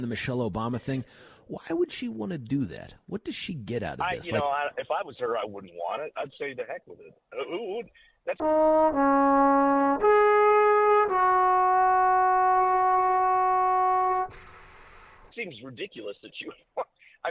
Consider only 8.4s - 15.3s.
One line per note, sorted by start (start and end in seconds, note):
8.40 8.92 D#4
8.92 9.99 C#4
10.00 11.07 G#4
11.08 14.30 F#4